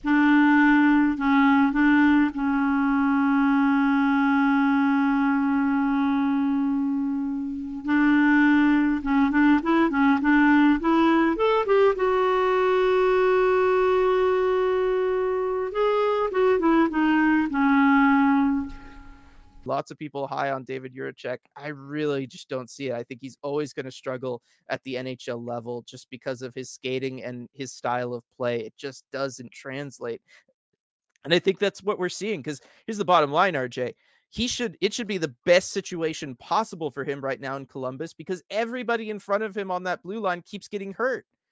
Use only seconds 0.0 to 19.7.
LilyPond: \new Staff \with { instrumentName = "clarinet" } { \time 4/4 \tempo 4 = 103 d'2 cis'4 d'4 | cis'1~ | cis'1~ | cis'4. d'2 cis'8 |
d'8 e'8 cis'8 d'4 e'4 a'8 | g'8 fis'2.~ fis'8~ | fis'2. gis'4 | fis'8 e'8 dis'4 cis'2 | }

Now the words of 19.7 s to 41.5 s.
Lots of people high on David Jiricek. I really just don't see it. I think he's always going to struggle at the NHL level just because of his skating and his style of play. It just doesn't translate. And I think that's what we're seeing because here's the bottom line, RJ. He should it should be the best situation possible for him right now in Columbus because everybody in front of him on that blue line keeps getting hurt.